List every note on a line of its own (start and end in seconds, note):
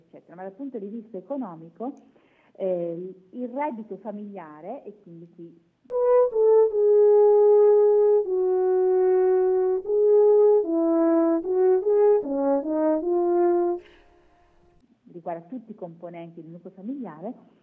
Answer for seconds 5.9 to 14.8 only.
5.90 6.29 B4
6.32 6.70 A4
6.70 8.24 G#4
8.24 9.82 F#4
9.84 10.63 G#4
10.63 11.42 E4
11.43 11.82 F#4
11.82 12.21 G#4
12.23 12.62 C#4
12.62 13.01 D#4
13.01 13.80 F4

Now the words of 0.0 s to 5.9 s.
eccetera. Ma dal punto di vista economico, eh, il reddito familiare, e quindi qui